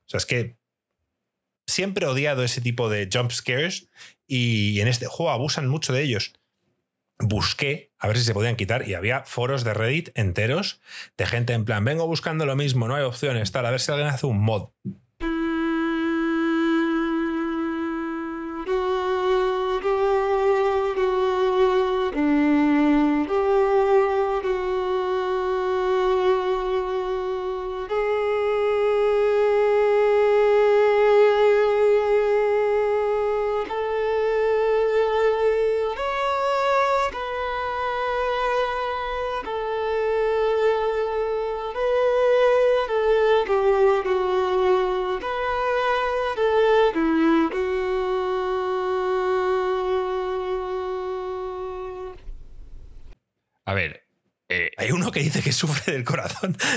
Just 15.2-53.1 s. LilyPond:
\new Staff \with { instrumentName = "violin" } { \time 4/4 \tempo 4 = 52 e'2. fis'4 | g'4 fis'4 d'4 g'4 | fis'2. gis'4~ | gis'1 |
a'2 cis''4 b'4~ | b'4 a'2 b'4 | a'8 g'8 fis'4 b'4 a'8 e'8 | fis'1 | }